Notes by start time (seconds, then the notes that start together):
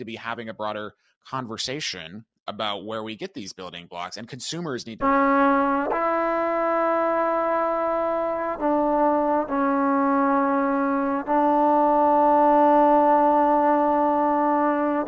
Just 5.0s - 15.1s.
5.00 C#4
5.91 E4
8.59 D4
9.47 C#4
11.25 D4